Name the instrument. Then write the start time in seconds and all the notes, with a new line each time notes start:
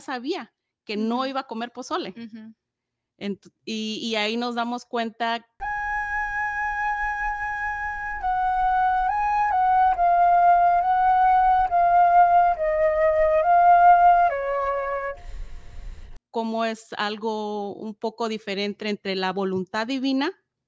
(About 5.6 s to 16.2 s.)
flute
5.60 G#5
8.21 F#5
9.08 G#5
9.51 F#5
9.96 F5
10.81 F#5
11.69 F5
12.56 D#5
13.42 F5
14.29 C#5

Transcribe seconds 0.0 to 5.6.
sabía que no iba a comer pozole. y, ahí nos damos cuenta